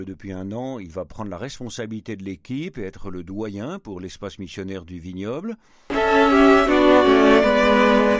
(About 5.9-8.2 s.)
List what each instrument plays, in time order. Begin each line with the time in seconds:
5.90 viola C#4, cello C#4, violin A4 E5
6.30 violin G4
6.67 cello B3, viola D4, violin F#4 D5
7.03 cello A3, viola C#4
7.43 cello G#3, viola B3, violin B4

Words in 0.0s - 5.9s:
depuis un an. Il va prendre la responsabilité de l'équipe et être le doyen pour l'espace missionnaire du vignoble.